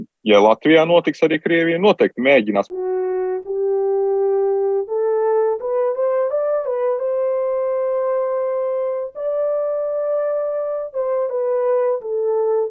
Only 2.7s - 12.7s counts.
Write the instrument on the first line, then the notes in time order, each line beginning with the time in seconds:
horn
2.70 F#4
3.45 G4
4.87 A4
5.60 B4
5.95 C5
6.30 D5
6.65 B4
6.99 C5
9.15 D5
10.93 C5
11.29 B4
12.01 A4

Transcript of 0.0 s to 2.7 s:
ja Latvijā notiks arī Krievija, noteikti mēģinās.